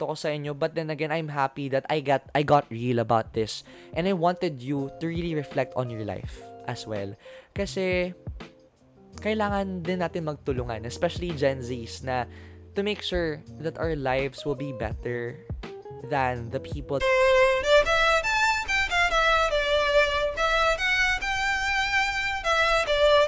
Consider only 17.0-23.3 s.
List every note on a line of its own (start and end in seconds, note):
17.00 17.63 C5
17.63 17.84 D5
17.85 18.23 E5
18.23 18.65 A5
18.68 18.89 G5
18.90 19.10 F5
19.10 19.50 E5
19.50 20.34 D5
20.36 20.77 E5
20.77 21.19 F#5
21.21 22.43 G5
22.43 22.85 E5
22.86 23.28 D5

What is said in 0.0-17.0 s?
ko sa inyo, but then again, I'm happy that I got I got real about this, and I wanted you to really reflect on your life as well. Kasi kailangan din natin magtulungan, especially Gen Zs, na to make sure that our lives will be better than the people